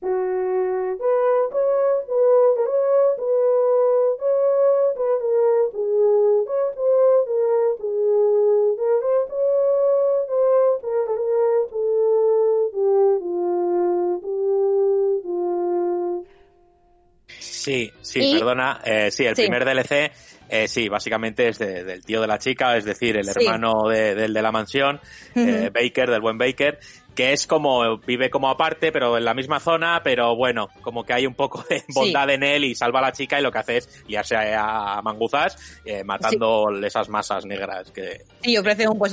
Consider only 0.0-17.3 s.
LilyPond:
\new Staff \with { instrumentName = "horn" } { \time 4/4 \tempo 4 = 118 fis'2 b'4 cis''4 | b'4 ais'16 cis''4 b'4.~ b'16~ | b'16 cis''4. b'8 ais'4 gis'8.~ | gis'8. cis''8 c''4 ais'4 gis'8.~ |
gis'4~ gis'16 ais'8 c''8 cis''4.~ cis''16~ | cis''16 c''4 ais'8 a'16 ais'4 a'4~ | a'4 g'4 f'2 | g'2 f'2 | }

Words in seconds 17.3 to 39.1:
Sí, sí, Y- perdona, eh, sí, el Sí. primer DLC, eh, sí, básicamente es de- del tío de la chica, es decir, el Sí. hermano de- del de la mansión, eh, Baker, del buen Baker, que es como, vive como aparte, pero en la misma zona, pero bueno, como que hay un poco de bondad en él y salva a la chica y lo que hace es liarse a, manguzas, eh, matando esas masas negras que, Y ofrece un, pues